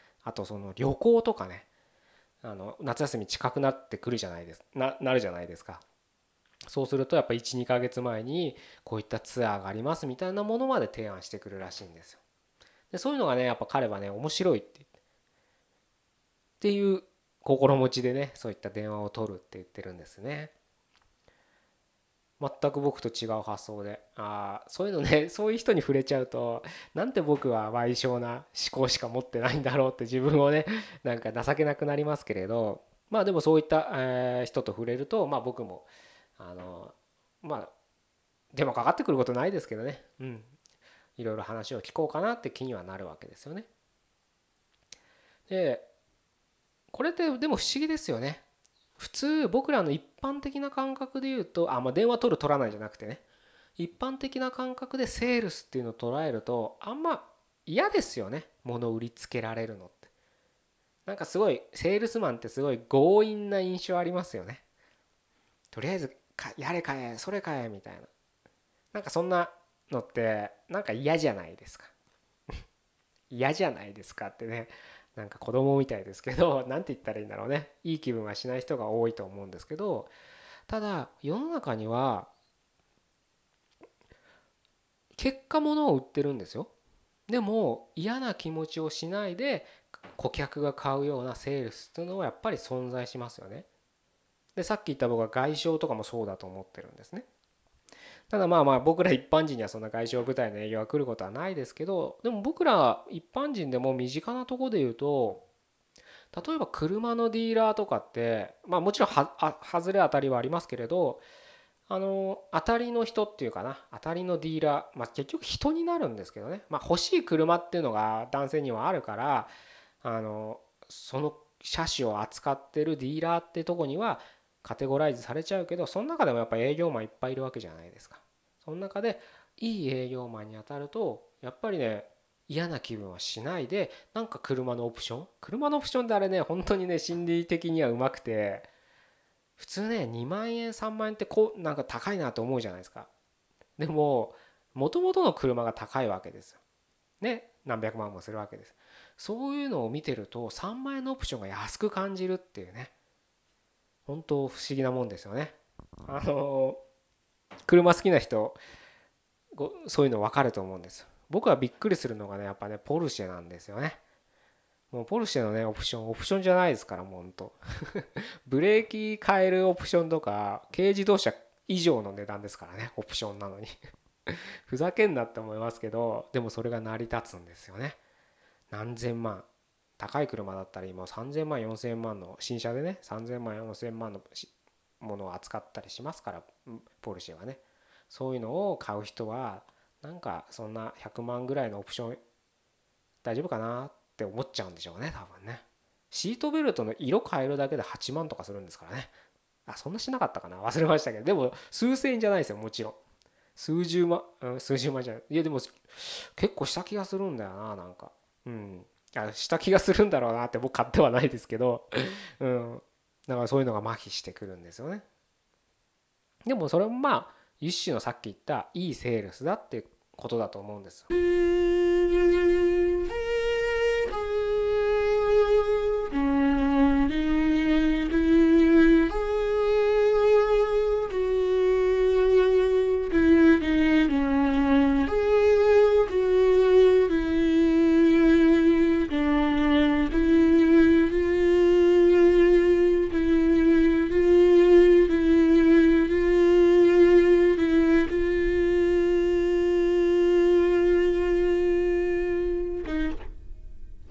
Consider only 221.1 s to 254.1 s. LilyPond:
\new Staff \with { instrumentName = "viola" } { \time 4/4 \tempo 4 = 60 f'2 ais'4 gis'4~ | gis'4 cis'4 dis'4 e'4 | gis'2 fis'2 | e'8 dis'8 cis'4 gis'4 fis'4 |
e'2 d'4 e'4 | f'2 e'4 f'4 | e'4 f'4. e'8 f'4~ | f'2.~ f'8. dis'16 | }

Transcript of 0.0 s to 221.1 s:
あとその旅行とかねあの夏休み近くなってくるじゃないですななるじゃないですか。そうするとやっぱ12ヶ月前にこういったツアーがありますみたいなものまで提案してくるらしいんですよ。でそういうのがねやっぱ彼はね面白いってっていう心持ちでねそういった電話を取るって言ってるんですね。全く僕と違う発想でああそういうのね そういう人に触れちゃうとなんて僕は賠償な思考しか持ってないんだろうって自分をねなんか情けなくなりますけれどまあでもそういった、え人と触れるとまあ僕もあのまあ電話かかってくることないですけどねうんいろいろ話を聞こうかなって気にはなるわけですよね。でこれってでも不思議ですよね。普通僕らの一般的な感覚で言うとあまあ電話取る取らないじゃなくてね。一般的な感覚でセールスっていうのを捉えるとあんま嫌ですよね。物売りつけられるのって。なんかすごいセールスマンってすごい強引な印象ありますよね。とりあえずやれ買えそれ買えみたいな。なんかそんなのってなんか嫌じゃないですか。嫌じゃないですかってね。なんか子供みたいですけど 何て言ったらいいんだろうね。いい気分はしない人が多いと思うんですけどただ世の中には結果物を売ってるんですよ。でも嫌な気持ちをしないで顧客が買うようなセールスっていうのはやっぱり存在しますよね。でさっき言った僕は外傷とかもそうだと思ってるんですね。ただまあまあ僕ら一般人にはそんな外傷部隊の営業が来ることはないですけどでも僕ら一般人でも身近なとこで言うと例えば車のディーラーとかってまあもちろんは外れ当たりはありますけれどあの当たりの人っていうかな当たりのディーラー、まあ、結局人になるんですけどね、まあ、欲しい車っていうのが男性にはあるからあのその車種を扱ってるディーラーってとこにはカテゴライズされちゃうけどその中でもやっぱ営業マンいっぱいいるわけじゃないですか。その中でいい営業マンに当たるとやっぱりね嫌な気分はしないでなんか車のオプション。車のオプションってあれね本当にね心理的にはうまくて 普通ね2万円3万円ってこうなんか高いなと思うじゃないですか。でももともとの車が高いわけですよ。ね何百万もするわけです。そういうのを見てると3万円のオプションが安く感じるっていうね。本当不思議なもんですよね。あの車好きな人そういうの分かると思うんです。僕はびっくりするのがねやっぱねポルシェなんですよね。もうポルシェのねオプションオプションじゃないですからもうほんとブレーキ変えるオプションとか軽自動車以上の値段ですからねオプションなのにふざけんなって思いますけどでもそれが成り立つんですよね何千万 高い車だったら今3000万4000万の新車でね3000万4000万の ものを扱ったりしますからポルシェはね。そういうのを買う人は なんかそんな100万ぐらいのオプション 大丈夫かなって思っちゃうんでしょうね多分ね。シートベルトの色変えるだけで8万とかするんですからね。あそんなしなかったかな？忘れましたけど。でも数千円じゃないですよもちろん。数十万、うん、数十万じゃない。いやでも結構した気がするんだよななんか。うん。あした気がするんだろうなって僕買ってはないですけど、うん、だからそういうのが麻痺してくるんですよね。でもそれもまあ一種のさっき言ったいいセールスだってことだと思うんです。